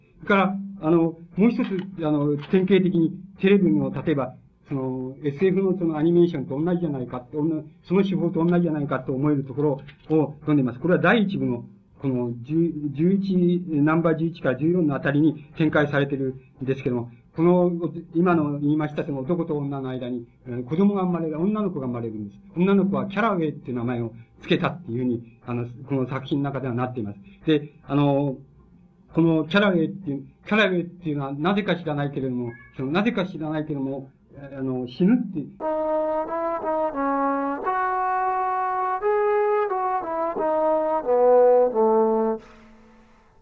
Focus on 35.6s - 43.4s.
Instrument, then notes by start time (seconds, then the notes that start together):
trombone
35.60 D#4
36.27 E4
36.62 D#4
36.93 C#4
37.65 F#4
39.01 G#4
39.69 F#4
40.02 E4
40.38 D#4
41.03 B3
41.71 A3